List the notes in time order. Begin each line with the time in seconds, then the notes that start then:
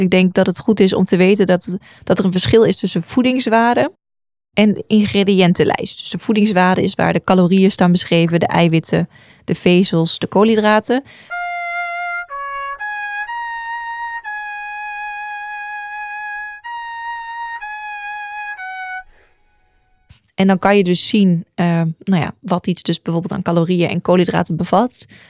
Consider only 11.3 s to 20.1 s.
11.30 F5
12.29 C#5
12.78 G#5
13.26 A#5
14.23 G#5
16.63 A#5
17.60 G#5
18.57 F#5